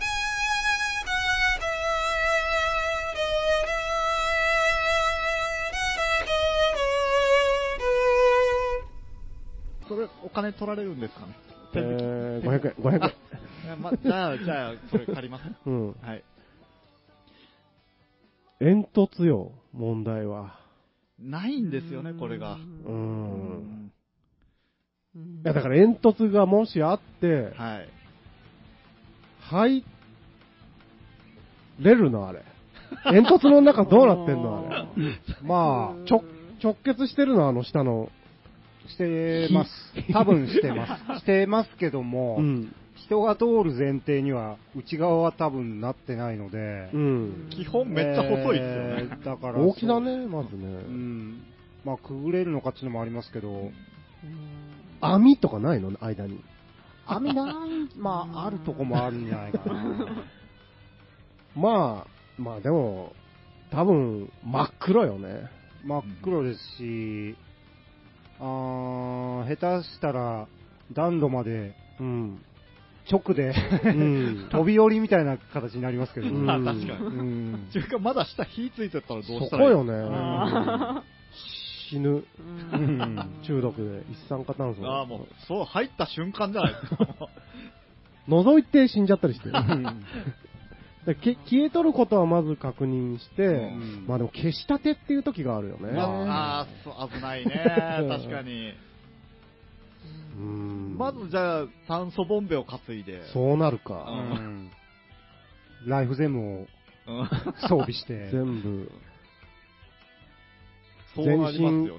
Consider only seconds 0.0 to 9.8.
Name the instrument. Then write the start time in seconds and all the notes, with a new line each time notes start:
violin
0.00 G#5
1.06 F#5
1.60 E5
3.15 D#5
3.66 E5
5.72 F#5
5.97 E5
6.26 D#5
6.75 C#5
7.79 B4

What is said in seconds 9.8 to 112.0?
それ、お金取られるんですかね えー、500円、500 あま、じゃあ、じゃあ、それ借ります。円。うん。はい。煙突よ、問題は。ないんですよね、これが。う。うんいや、だから煙突がもしあって、はい。入れるのあれ。煙突の中どうなってんのあれ。まちょ、直結してるのあの下の。あ、してます。多分してます。してますけども、うん。人が通る前提には、内側は多分なってないので、うん。基本めっちゃ細いですよね。えーだから、大きさね、まずそう。ん。まあ、くぐれるのかっていうのもありますけど、網とかないの間に。網ない、まあ、あるとこもあるんじゃないかな。まあ、まあでも、多分、真っ黒よね。真っ黒ですし、あー下手したら、暖炉までうん。直で、ん 飛び降りみたいな形になりますけど、うんあ確かにうんちゅうか、まだ下火ついてたらどうそしたらいい？こよね。あ死ぬ。うん中毒で一酸化炭素。ああ、もう、そう、入った瞬間じゃないですか。覗いて死んじゃったりして。うんでけ消えとることはまず確認して、うんまあでも消したてっていう時があるよね。ああ、そう、危ないね。確かに。うんまずじゃあ、酸素ボンベを担いで。そうなるうか。うんライフゼムをうん。装備して、全部、そう全なります身よね。